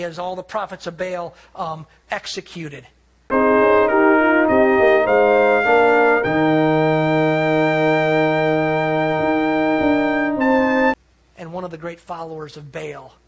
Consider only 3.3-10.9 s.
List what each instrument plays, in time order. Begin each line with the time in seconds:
3.30 tuba C4, trombone D#4, horn G#4, trumpet C5
3.59 tuba C#4
3.87 tuba D#4, horn G4, trumpet A#4
4.19 horn F4
4.47 tuba C4, horn G4, trumpet D#5
4.79 tuba A#3
5.04 tuba G#3, horn C5, trumpet F5
5.64 tuba A#3, trombone D4, horn A#4
6.23 tuba D#3, trombone D#4, trumpet G5
9.18 tuba D#4
9.80 tuba D4
10.36 tuba C4, horn C5, trumpet A5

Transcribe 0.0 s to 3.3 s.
has all the prophets of Baal um, executed.